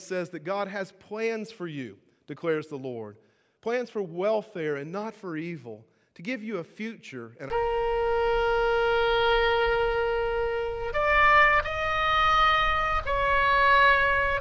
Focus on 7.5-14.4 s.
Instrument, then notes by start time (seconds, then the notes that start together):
oboe
7.50 A#4
10.93 D5
11.63 D#5
13.05 C#5